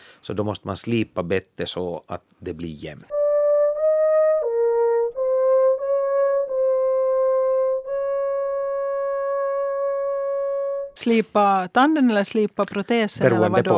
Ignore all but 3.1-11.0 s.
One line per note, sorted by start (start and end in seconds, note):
3.10 3.75 D5
3.75 4.42 D#5
4.42 5.10 A#4
5.15 5.78 C5
5.78 6.46 C#5
6.47 7.84 C5
7.84 10.91 C#5